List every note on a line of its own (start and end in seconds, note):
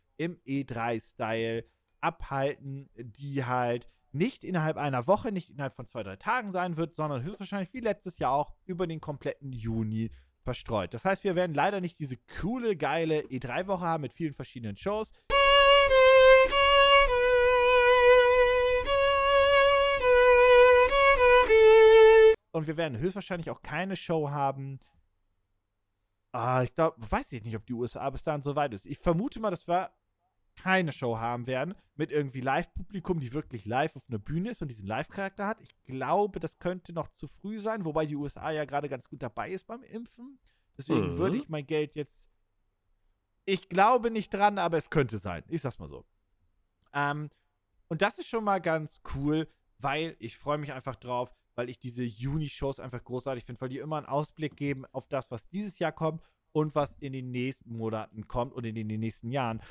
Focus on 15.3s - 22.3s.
15.30 15.88 C#5
15.88 16.47 C5
16.51 17.07 C#5
17.07 18.83 B4
18.85 20.00 C#5
20.00 20.88 B4
20.89 21.17 C#5
21.17 21.46 B4
21.48 22.35 A4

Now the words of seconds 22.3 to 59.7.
und wir werden höchstwahrscheinlich auch keine Show haben. Ah, ich glaube, weiß ich nicht, ob die USA bis dahin so weit ist. Ich vermute mal, dass wir keine Show haben werden mit irgendwie Live-Publikum, die wirklich live auf einer Bühne ist und diesen Live-Charakter hat. Ich glaube, das könnte noch zu früh sein, wobei die USA ja gerade ganz gut dabei ist beim Impfen. Deswegen mhm. würde ich mein Geld jetzt. Ich glaube nicht dran, aber es könnte sein. Ich sag's mal so. Ähm, und das ist schon mal ganz cool, weil ich freue mich einfach drauf, weil ich diese Juni-Shows einfach großartig finde, weil die immer einen Ausblick geben auf das, was dieses Jahr kommt und was in den nächsten Monaten kommt und in den nächsten Jahren.